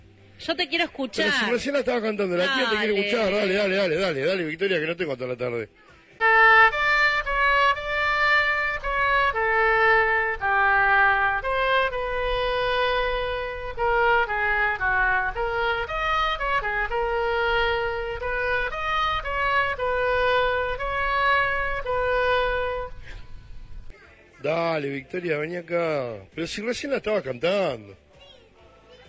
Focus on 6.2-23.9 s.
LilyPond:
\new Staff \with { instrumentName = "oboe" } { \time 4/4 \tempo 4 = 115 a'4 d''4 cis''4 d''4~ | d''4 cis''4 a'2 | g'2 c''4 b'4~ | b'2~ b'8 ais'4 gis'8~ |
gis'8 fis'4 ais'4 dis''4 cis''8 | gis'8 ais'2~ ais'8 b'4 | dis''4 cis''4 b'2 | cis''2 b'2 | }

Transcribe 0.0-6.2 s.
yo te quiero escuchar. Pero si recién la estaba cantando, la tía te quiere Dale. escuchar, dale, dale, dale, dale, dale, Victoria, que no tengo toda la tarde.